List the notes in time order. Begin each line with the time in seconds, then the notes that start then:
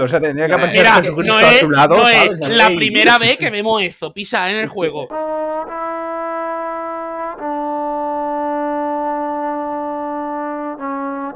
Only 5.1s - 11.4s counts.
5.10 D#4
5.67 E4
7.38 D4
10.78 C#4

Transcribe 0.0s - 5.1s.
O sea, tendría que aparecer Jesucristo no a es, su lado. no ¿sabes? es la primera vez que vemos eso, pisa en el juego.